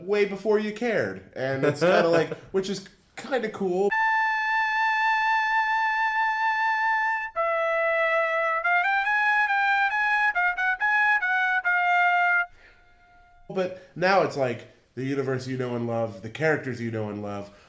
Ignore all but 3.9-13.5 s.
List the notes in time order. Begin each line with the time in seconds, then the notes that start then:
3.90 A5
7.35 E5
8.63 F5
8.83 G5
9.04 G#5
9.47 G5
9.90 G#5
10.34 F5
10.56 F#5
10.79 G#5
11.20 F#5
11.64 F5